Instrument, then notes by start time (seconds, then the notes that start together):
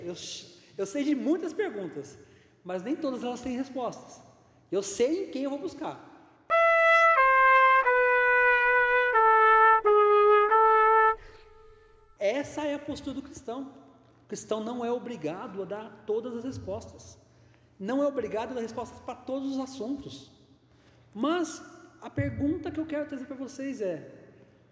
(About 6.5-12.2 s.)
trumpet
6.50 E5
7.16 C5
7.85 B4
9.13 A4
9.84 G#4
10.49 A4